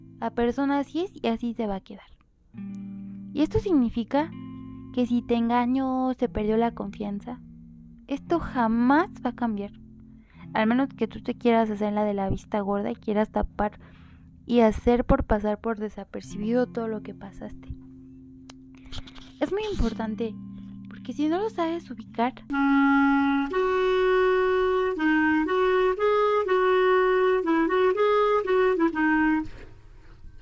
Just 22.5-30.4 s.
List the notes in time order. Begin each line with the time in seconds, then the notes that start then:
22.50 C#4
23.50 F#4
24.96 D#4
25.45 F#4
25.97 G#4
26.45 F#4
27.43 E4
27.68 F#4
27.94 G#4
28.44 F#4
28.76 E4
28.92 D#4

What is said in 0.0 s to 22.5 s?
La persona así es y así se va a quedar. Y esto significa que si te engañó o se perdió la confianza, esto jamás va a cambiar. Al menos que tú te quieras hacer la de la vista gorda y quieras tapar y hacer por pasar por desapercibido todo lo que pasaste. Es muy importante, porque si no lo sabes ubicar,